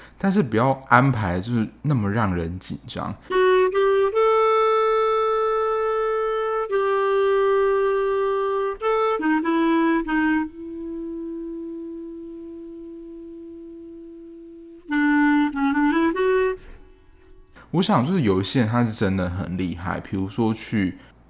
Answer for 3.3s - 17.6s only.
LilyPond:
\new Staff \with { instrumentName = "clarinet" } { \time 4/4 \tempo 4 = 145 fis'4 g'4 a'2~ | a'1~ | a'16 g'2.~ g'8.~ | g'4~ g'16 a'4 dis'8 e'4~ e'16~ |
e'16 dis'4 e'2~ e'8.~ | e'1~ | e'1 | d'4. cis'8 d'8 e'8 fis'4 | }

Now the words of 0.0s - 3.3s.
但是不要安排就是那么让人紧张。